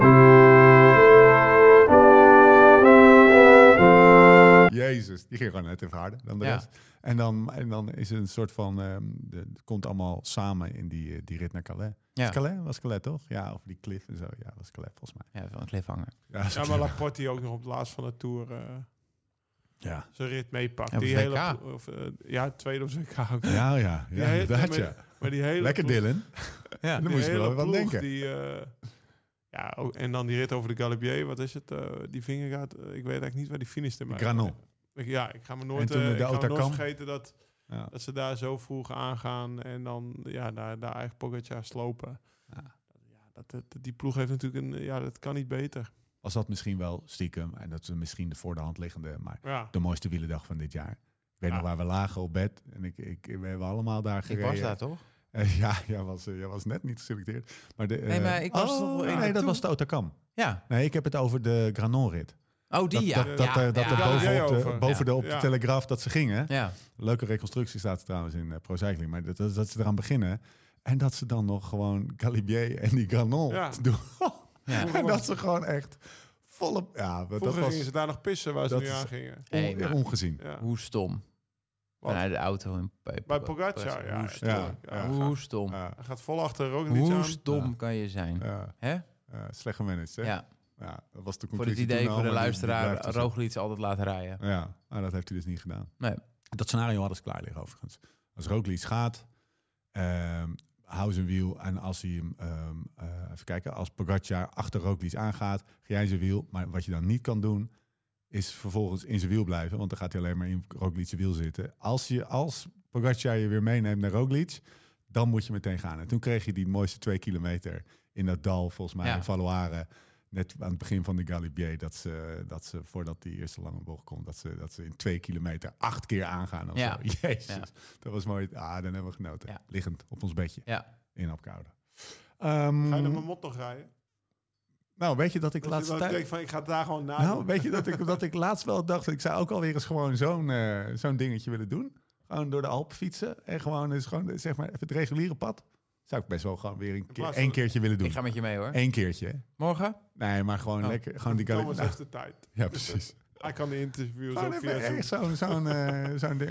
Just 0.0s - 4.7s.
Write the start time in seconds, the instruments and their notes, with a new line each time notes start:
0.00 tuba C3, trombone E4, horn G4, trumpet C5
0.94 tuba A3, horn A4
1.87 tuba B3, trombone D4, horn G4, trumpet D5
2.80 tuba C4, trombone C4, trumpet E5
3.31 trombone B3
3.77 tuba F3, trombone C4, horn A4, trumpet F5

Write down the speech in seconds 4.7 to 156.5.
Jezus, die ging gewoon net even harder dan de Ja. rest. En dan, en dan is het een soort van... ehm, de, het komt allemaal samen in die, die rit naar Calais. Ja. Calais? Was Calais toch? Ja, over die cliff en zo. Ja, was Calais volgens mij. Ja, van een cliffhanger. Ja, was Ja, maar. Laporte die ook nog op het laatst van de Tour eh, ja. zijn rit meepakt. Ja, die hele, of, eh, ja, tweede op zijn ook. ja, ja, Die ja, inderdaad, ja. Maar die hele Lekker ploeg- Dylan. Ja. Dan die moest je wel denken. Die, eh, ja, ook, en dan die rit over de Galibier. Wat is het? eh, die vingergaard. eh, ik weet eigenlijk niet waar die finishte. Maar, Granon. Ik- Ja, ik ga me nooit, toen de ik ga nooit vergeten dat, Ja. dat ze daar zo vroeg aangaan. En dan ja, daar, daar eigenlijk Pogacar slopen. Ja. Ja, dat, dat, die ploeg heeft natuurlijk een... Ja, dat kan niet beter. Was dat misschien wel stiekem, en dat is misschien de voor de hand liggende, maar Ja, de mooiste wielendag van dit jaar. Ik weet Ja. nog waar we lagen op bed en ik, ik, we hebben allemaal daar Ik gereden. was daar toch? Eh, ja, jij was, eh, jij was net niet geselecteerd. Maar de, Nee, eh, maar ik was oh, toch wel in Nee, de dat was de Otakam. Ja. Nee, ik heb het over de Granon-rit. Oh, die Dat, ja. dat, dat, ja, er- dat ja. er de, boven Ja. de, op de. Telegraaf dat ze gingen. Ja. Leuke reconstructie staat er trouwens in eh, Pro Cycling. Maar dat, dat ze eraan beginnen. En dat ze dan nog gewoon Galibier en die Granon Ja. doen. Ja. en dat ze gewoon echt volop... Ja, dat was gingen ze daar nog pissen waar ze nu aan gingen. on- Hey, maar- ongezien. Ja. Hoe stom. Wat? Vanuit de auto in bij, Bij Pogacar, ja. Hoe stom. Ja. Hoe stom. Ja, Hij gaat vol achter ook niet Hoe aan. stom Ja. kan je zijn? ja, Hè? ja, slecht gemanaged, hè? Ja. Ja, dat was de Voor het conclusie idee voor de luisteraar, er. Roglic altijd laten rijden. Ja, maar dat heeft hij dus niet gedaan. Nee. Dat scenario hadden ze klaar liggen overigens. Als Roglic gaat, ehm hou zijn wiel. En als hij hem, ehm, eh, even kijken, als Pogacar achter Roglic aangaat, ga jij zijn wiel. Maar wat je dan niet kan doen, is vervolgens in zijn wiel blijven. Want dan gaat hij alleen maar in Roglic zijn wiel zitten. Als, je, als Pogacar je weer meeneemt naar Roglic, dan moet je meteen gaan. En toen kreeg je die mooiste twee kilometer in dat dal, volgens mij, Ja. in Valuare. Net aan het begin van de Galibier, dat ze, dat ze voordat die eerste lange bocht komt, dat ze, dat ze in twee kilometer acht keer aangaan. Of Ja. zo. Jezus, Ja. dat was mooi. Ah, dan hebben we genoten. Ja. Liggend op ons bedje Ja. in Apkoude. Ehm, Ga je naar mijn mot nog rijden? nou, weet je dat ik Dat laatste je dan tijd... van, ik ga daar gewoon na Nou, weet je dat ik, dat ik laatst wel dacht... Ik zou ook alweer eens gewoon zo'n eh, zo'n dingetje willen doen. Gewoon door de Alpen fietsen. En gewoon, dus gewoon zeg maar even het reguliere pad. Zou ik best wel gewoon weer een keer, één keertje willen doen. Ik ga met je mee hoor. Eén keertje. Morgen? Nee, maar gewoon Oh. lekker. Gewoon die Thomas heeft de tijd. Ja, precies. Hij kan de interviews ook via zo'n zo'n eh, zo'n ding.